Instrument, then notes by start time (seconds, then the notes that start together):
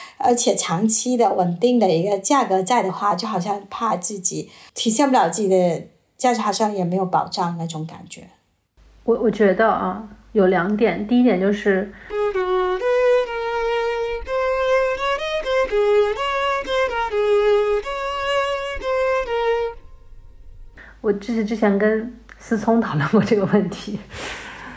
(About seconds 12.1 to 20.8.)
violin
12.10 G#4
12.34 F#4
12.79 B4
13.26 A#4
14.26 C5
14.97 C#5
15.18 D#5
15.44 C5
15.70 G#4
16.15 C#5
16.66 C5
16.88 A#4
17.11 G#4
17.83 C#5
18.81 C5
19.25 A#4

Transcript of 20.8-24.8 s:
我这是之前跟思聪讨论过这个问题。